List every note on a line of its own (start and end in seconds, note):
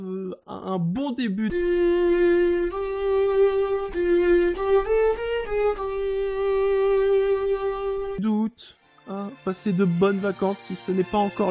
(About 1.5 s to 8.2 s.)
1.50 2.71 F4
2.71 3.92 G4
3.93 4.54 F4
4.56 4.85 G4
4.85 5.16 A4
5.16 5.46 A#4
5.46 5.76 G#4
5.76 8.18 G4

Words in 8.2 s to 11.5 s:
d'août, hein, passez de bonnes vacances si ce n'est pas encore